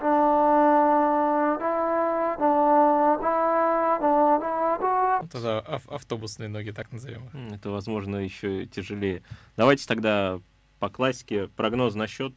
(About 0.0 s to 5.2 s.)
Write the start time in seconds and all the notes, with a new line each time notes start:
0.00 D4
1.59 E4
2.39 D4
3.21 E4
4.00 D4
4.40 E4
4.81 F#4